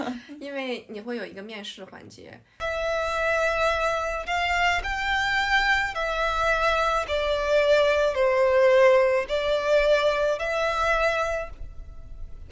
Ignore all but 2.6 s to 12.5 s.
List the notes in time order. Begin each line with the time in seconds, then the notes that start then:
2.60 E5
4.26 F5
4.83 G5
5.94 E5
7.07 D5
8.14 C5
9.28 D5
10.38 E5